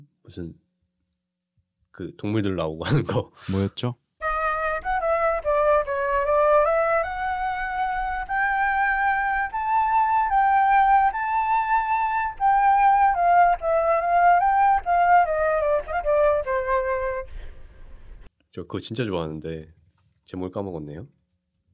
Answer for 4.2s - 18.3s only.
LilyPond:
\new Staff \with { instrumentName = "flute" } { \time 4/4 \tempo 4 = 147 dis''4. fis''8 e''4 d''4 | cis''4 d''4 e''4 fis''4~ | fis''2 g''2~ | g''4 a''2 g''4~ |
g''4 a''2. | g''2 f''4 e''4 | f''4 g''4 f''4 dis''4 | d''8 dis''16 f''16 d''4 c''2 | }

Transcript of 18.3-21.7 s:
저 그거 진짜 좋아하는데 제목을 까먹었네요.